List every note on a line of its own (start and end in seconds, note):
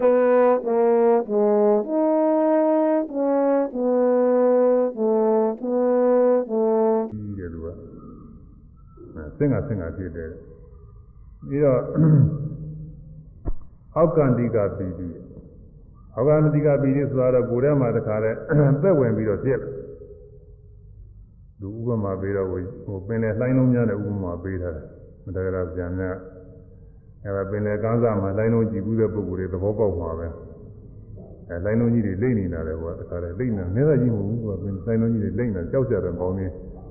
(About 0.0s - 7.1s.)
0.00 0.62 B3
0.63 1.25 A#3
1.25 1.84 G#3
1.84 3.07 D#4
3.08 3.70 C#4
3.73 4.94 B3
4.94 5.56 A3
5.60 6.46 B3
6.46 7.08 A3